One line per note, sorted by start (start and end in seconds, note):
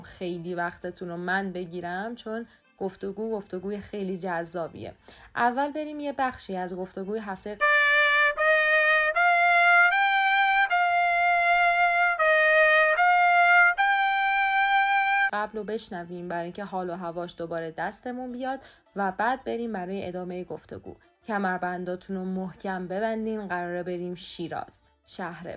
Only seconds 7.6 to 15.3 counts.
7.60 8.35 D5
8.37 9.13 D#5
9.15 9.91 F5
9.91 10.68 G5
10.70 12.18 F5
12.18 12.95 D#5
12.97 13.74 F5
13.77 15.30 G5